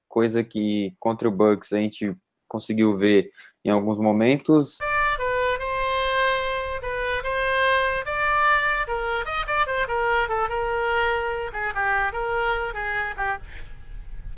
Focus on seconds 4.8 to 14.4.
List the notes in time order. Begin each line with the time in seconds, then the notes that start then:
4.80 D5
5.18 B4
5.58 C5
6.82 B4
7.23 C5
8.05 D5
8.87 A#4
9.25 D#5
9.47 D5
9.66 C5
9.87 A#4
10.28 A4
10.48 A#4
11.53 G#4
11.74 G4
12.12 A#4
12.74 G#4
13.17 G4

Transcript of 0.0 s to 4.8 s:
coisa que contra o Bucks a gente conseguiu ver em alguns momentos.